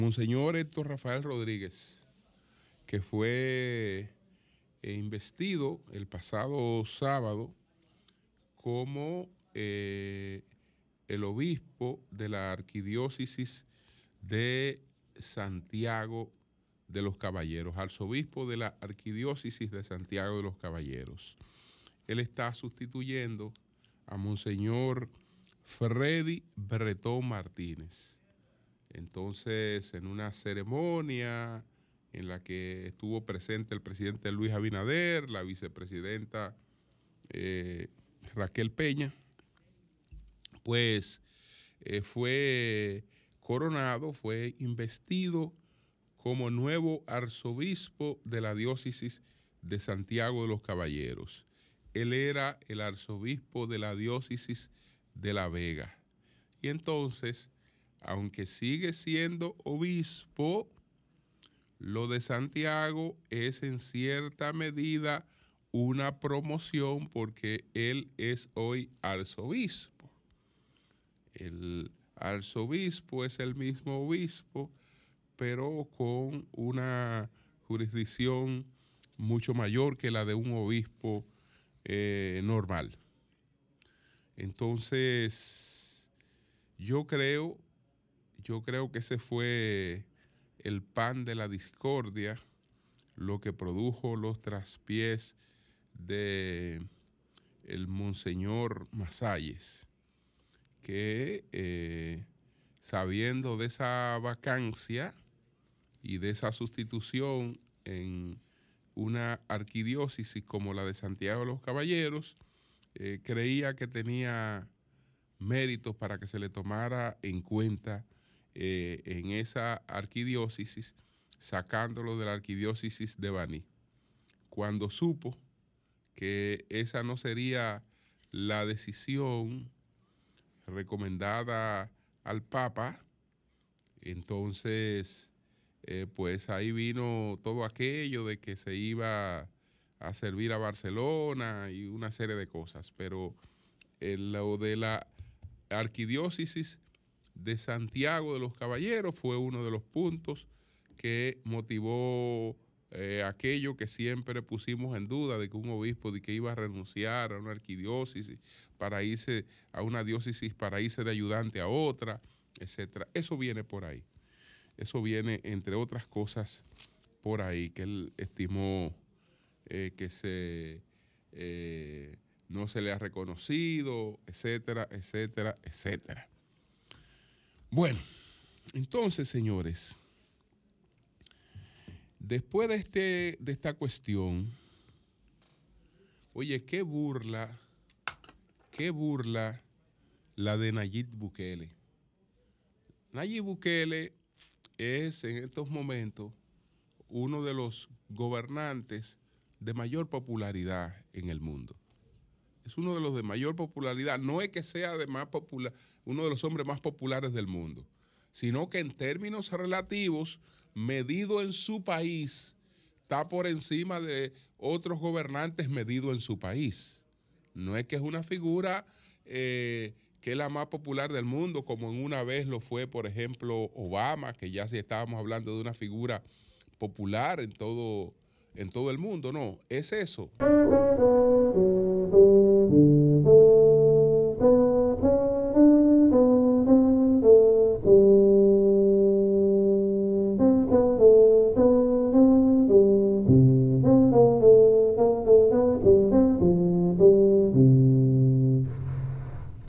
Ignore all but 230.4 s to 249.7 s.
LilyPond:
\new Staff \with { instrumentName = "tuba" } { \time 4/4 \tempo 4 = 105 d'8 cis'8 b4 fis4 g4 | d4 a2 b4 | cis'4 d'4 b4 c'4 | a4 g2.~ |
g4. c'8 b8 a4 b8~ | b8 c'4 g4 c4 c'8 | ais8 a4 ais8 a8 b8 g8 c'8 | f4 g4 c2 | }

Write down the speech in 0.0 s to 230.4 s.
Monseñor Héctor Rafael Rodríguez, que fue eh, investido el pasado sábado como eh, el obispo de la arquidiócesis de Santiago de los Caballeros, arzobispo de la arquidiócesis de Santiago de los Caballeros. Él está sustituyendo a Monseñor Freddy Bretón Martínez. Entonces, en una ceremonia en la que estuvo presente el presidente Luis Abinader, la vicepresidenta eh, Raquel Peña, pues eh, fue coronado, fue investido como nuevo arzobispo de la diócesis de Santiago de los Caballeros. Él era el arzobispo de la diócesis de La Vega. Y entonces, aunque sigue siendo obispo, lo de Santiago es en cierta medida una promoción porque él es hoy arzobispo. El arzobispo es el mismo obispo, pero con una jurisdicción mucho mayor que la de un obispo eh, normal. Entonces, yo creo, yo creo que ese fue el pan de la discordia, lo que produjo los traspiés de el monseñor Masalles que eh, sabiendo de esa vacancia y de esa sustitución en una arquidiócesis como la de Santiago de los Caballeros, eh, creía que tenía méritos para que se le tomara en cuenta eh, en esa arquidiócesis, sacándolo de la arquidiócesis de Baní. Cuando supo que esa no sería la decisión recomendada al Papa. Entonces, eh, pues ahí vino todo aquello de que se iba a servir a Barcelona y una serie de cosas. Pero lo de la arquidiócesis de Santiago de los Caballeros fue uno de los puntos que motivó eh, aquello que siempre pusimos en duda de que un obispo de que iba a renunciar a una arquidiócesis para irse a una diócesis para irse de ayudante a otra, etcétera. Eso viene por ahí. Eso viene, entre otras cosas, por ahí que él estimó eh, que se no se le ha reconocido, etcétera, etcétera, etcétera. Bueno, entonces, señores, después de, este, de esta cuestión, oye, qué burla, qué burla la de Nayib Bukele. Nayib Bukele es en estos momentos uno de los gobernantes de mayor popularidad en el mundo es uno de los de mayor popularidad. No es que sea de más popular, uno de los hombres más populares del mundo, sino que en términos relativos, medido en su país, está por encima de otros gobernantes medido en su país. No es que es una figura eh, que es la más popular del mundo, como en una vez lo fue, por ejemplo, Obama, que ya sí estábamos hablando de una figura popular en todo, en todo el mundo. No, es eso,